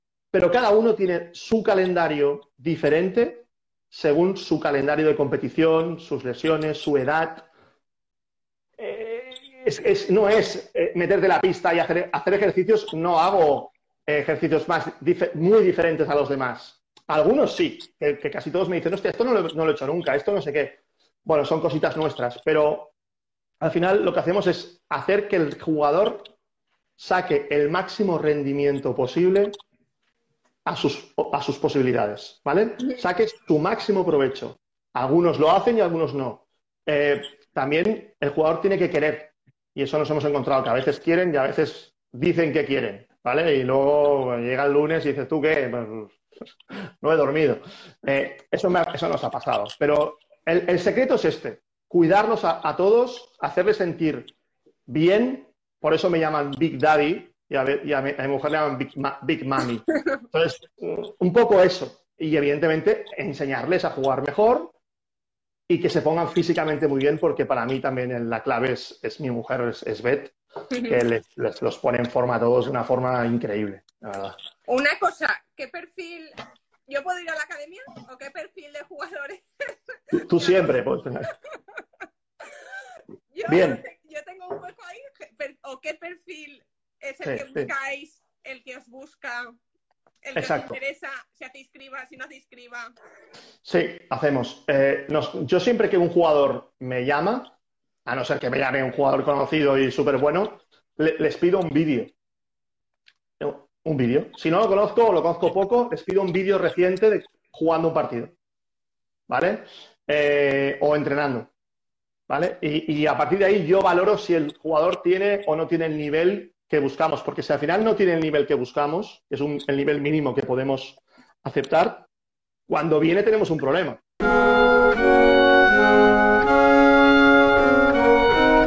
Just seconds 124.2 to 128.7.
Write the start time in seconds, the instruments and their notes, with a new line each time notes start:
124.20 double bass G#3, horn B3, saxophone G#4, oboe F5
124.94 double bass A#3, horn C#4, saxophone F#4, oboe F#5
125.67 horn G#3, double bass C4
125.73 saxophone G#4
126.42 horn C#4, double bass C#4, oboe F5
127.58 double bass C4
127.93 double bass A#3, saxophone A#4, oboe F#5
128.32 double bass C4, horn D#4